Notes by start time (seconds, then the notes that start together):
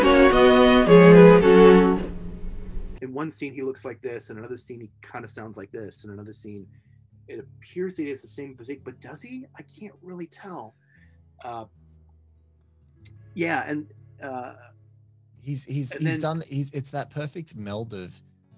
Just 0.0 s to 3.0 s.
0.00 A#3 C#4 F#4 C#5
0.30 B3 D#5
0.86 F3 G#3 G#4 C#5
1.14 B4
1.40 F#3 C#4 F#4 A4